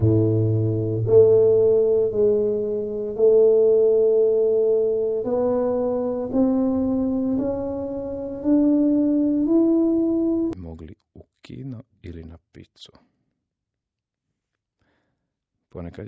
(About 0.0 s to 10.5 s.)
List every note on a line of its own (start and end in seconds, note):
0.00 1.04 A2
1.06 2.11 A3
2.11 3.16 G#3
3.16 5.24 A3
5.24 6.29 B3
6.32 7.37 C4
7.37 8.43 C#4
8.43 9.46 D4
9.46 10.51 E4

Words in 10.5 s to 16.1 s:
mogli u kino ili na picu. Ponekad